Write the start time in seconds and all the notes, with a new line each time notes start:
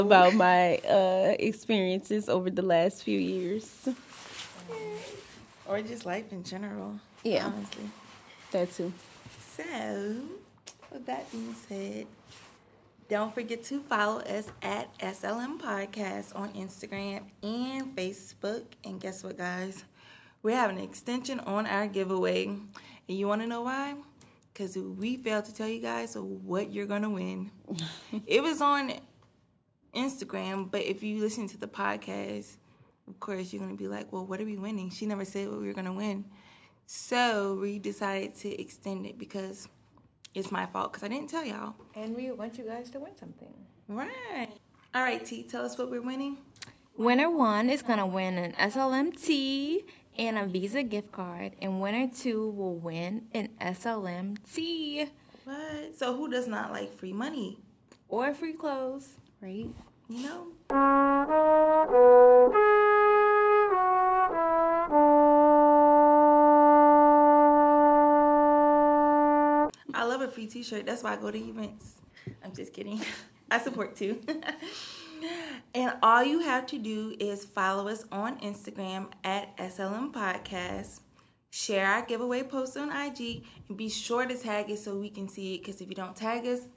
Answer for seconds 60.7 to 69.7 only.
60.70 C#4
61.27 D#4
61.90 B3
62.53 G#4
63.70 F#4
64.31 E4
64.89 D4